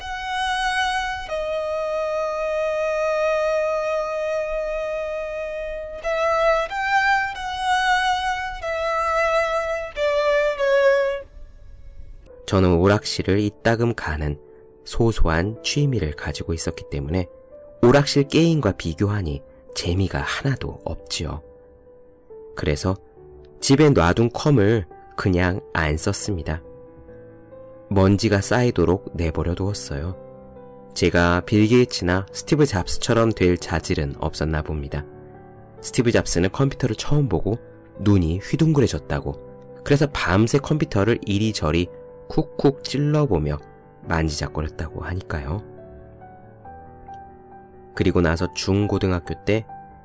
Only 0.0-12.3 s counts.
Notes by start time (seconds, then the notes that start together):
0.00 F#5
1.28 D#5
6.03 E5
6.69 G5
7.34 F#5
8.61 E5
9.95 D5
10.57 C#5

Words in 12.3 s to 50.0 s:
저는 오락실을 이따금 가는 소소한 취미를 가지고 있었기 때문에 오락실 게임과 비교하니 재미가 하나도 없지요. 그래서 집에 놔둔 컴을 그냥 안 썼습니다. 먼지가 쌓이도록 내버려 두었어요. 제가 빌 게이츠나 스티브 잡스처럼 될 자질은 없었나 봅니다. 스티브 잡스는 컴퓨터를 처음 보고 눈이 휘둥그레졌다고 그래서 밤새 컴퓨터를 이리저리 쿡쿡 찔러보며 만지작거렸다고 하니까요. 그리고 나서 중고등학교 때